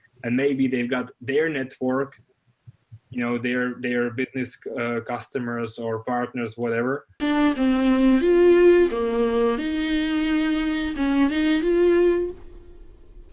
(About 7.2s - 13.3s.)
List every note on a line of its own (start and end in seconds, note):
7.20 7.54 D4
7.56 8.21 C4
8.21 8.89 F4
8.91 9.58 A#3
9.58 10.94 D#4
10.96 11.30 C#4
11.30 11.62 D#4
11.62 12.30 F4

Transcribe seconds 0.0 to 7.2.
And maybe they've got their network you know their their business uh, customers or partners whatever.